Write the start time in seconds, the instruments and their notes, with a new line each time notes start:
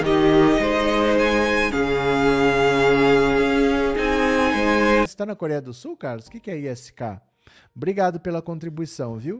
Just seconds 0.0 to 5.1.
0.00 cello D#3, viola D#4, violin G4 D#5
0.59 cello G#3, violin C5
1.18 violin G#5
1.70 cello C#3, viola C#4, violin G#4 F5
3.38 cello C#4
3.95 cello C4, viola D#4, violin G#5
4.51 cello G#3, violin C5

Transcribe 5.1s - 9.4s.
Você está na Coreia do Sul, Carlos? O que, que é ISK? Obrigado pela contribuição, viu?